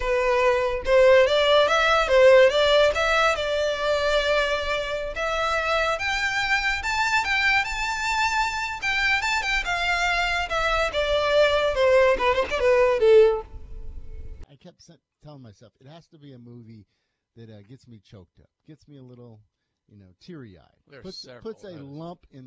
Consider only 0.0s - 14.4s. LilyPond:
\new Staff \with { instrumentName = "violin" } { \time 4/4 \tempo 4 = 143 b'2 c''4 d''4 | e''4 c''4 d''4 e''4 | d''1~ | d''16 e''2 g''4.~ g''16~ |
g''16 a''4 g''4 a''4.~ a''16~ | a''4 g''4 a''8 g''8 f''4~ | f''4 e''4 d''2 | c''4 b'8 c''16 d''16 b'4 a'4 | }